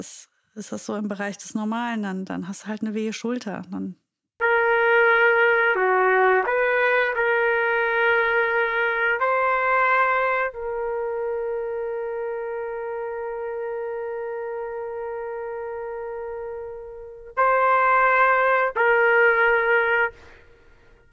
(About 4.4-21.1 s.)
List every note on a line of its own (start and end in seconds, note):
4.40 5.75 A#4
5.75 6.44 F#4
6.46 7.14 B4
7.15 9.20 A#4
9.20 10.52 C5
10.52 17.34 A#4
17.36 18.73 C5
18.76 20.12 A#4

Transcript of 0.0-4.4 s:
das, ist das so im Bereich des Normalen. Dann, dann hast du halt eine wehe Schulter. Dann